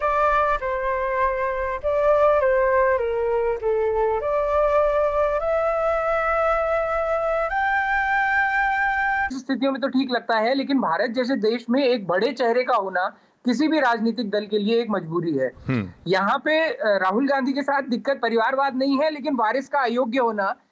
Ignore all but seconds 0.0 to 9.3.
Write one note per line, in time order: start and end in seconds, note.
0.00 0.58 D5
0.60 1.80 C5
1.82 2.40 D5
2.40 2.98 C5
2.98 3.58 A#4
3.61 4.20 A4
4.20 5.39 D5
5.39 7.49 E5
7.49 9.29 G5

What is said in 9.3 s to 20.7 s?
स्थितियों में तो ठीक लगता है लेकिन भारत जैसे देश में एक बड़े चेहरे का होना किसी भी राजनीतिक दल के लिए एक मजबूरी है हम्म। यहाँ पे राहुल गांधी के साथ दिक्कत परिवारवाद नहीं है लेकिन वारिस का अयोग्य होना